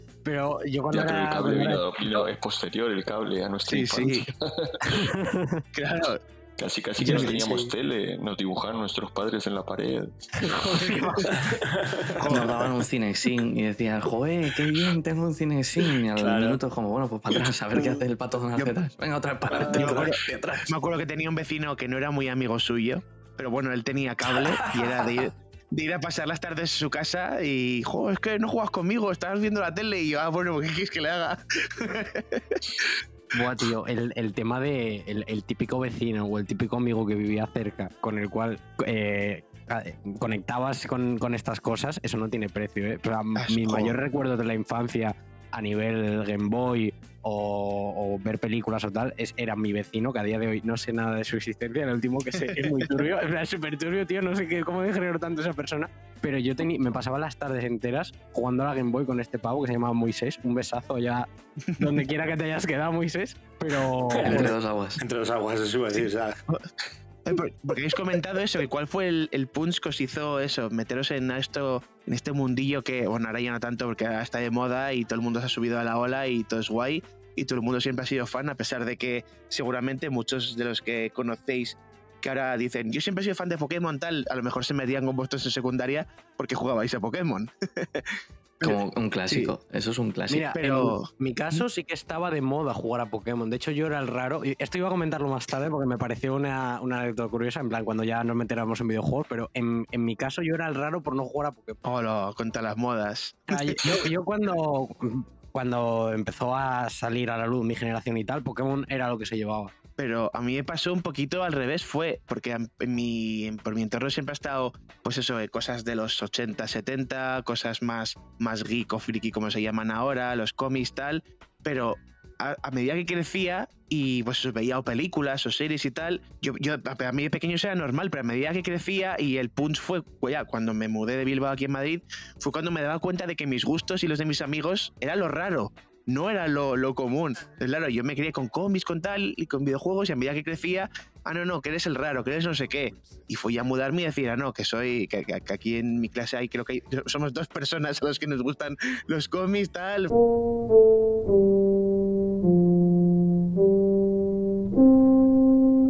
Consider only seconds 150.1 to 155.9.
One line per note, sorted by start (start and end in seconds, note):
150.10 150.68 A#3
150.68 151.25 A3
151.27 152.42 G3
152.42 153.55 F3
153.55 154.70 G3
154.75 155.89 C4